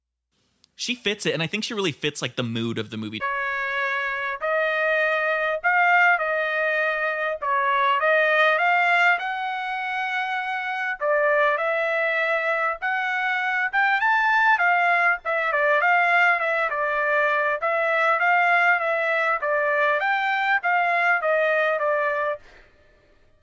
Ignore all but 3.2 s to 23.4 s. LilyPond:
\new Staff \with { instrumentName = "trumpet" } { \time 4/4 \tempo 4 = 100 cis''2 dis''2 | f''4 dis''2 cis''4 | dis''4 f''4 fis''2~ | fis''4 d''4 e''2 |
fis''4. g''8 a''4 f''4 | e''8 d''8 f''4 e''8 d''4. | e''4 f''4 e''4 d''4 | g''4 f''4 dis''4 d''4 | }